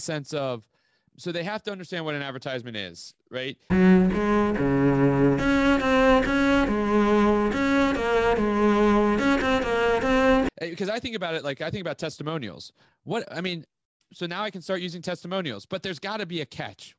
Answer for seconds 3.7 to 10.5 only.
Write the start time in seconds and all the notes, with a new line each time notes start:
3.70 F#3
4.13 G#3
4.57 C#3
5.39 C#4
5.80 C4
6.25 C#4
6.67 G#3
7.52 C#4
7.95 A#3
8.36 G#3
9.18 C#4
9.41 C4
9.62 A#3
10.01 C4